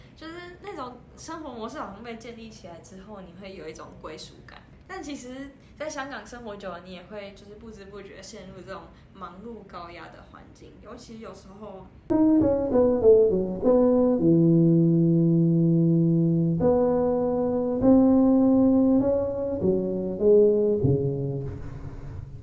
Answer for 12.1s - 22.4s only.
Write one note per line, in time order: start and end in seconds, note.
12.10 12.40 D#4
12.40 12.70 C#4
12.71 13.01 B3
13.01 13.30 A3
13.30 13.60 F#3
13.63 14.19 B3
14.19 16.59 E3
16.60 17.80 B3
17.81 19.00 C4
19.00 19.60 C#4
19.61 20.19 F#3
20.19 20.79 G#3
20.83 21.43 C#3